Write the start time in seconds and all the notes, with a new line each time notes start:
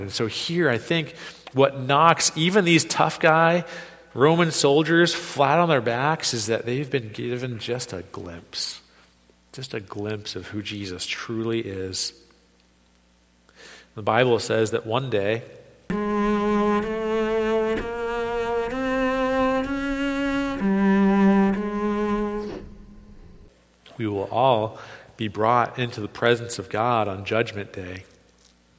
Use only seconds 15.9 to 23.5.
15.90 G#3
16.83 A3
17.79 A#3
18.71 C4
19.65 C#4
20.60 G3
21.55 G#3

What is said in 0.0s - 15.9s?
And so, here, I think what knocks even these tough guy Roman soldiers flat on their backs is that they've been given just a glimpse, just a glimpse of who Jesus truly is. The Bible says that one day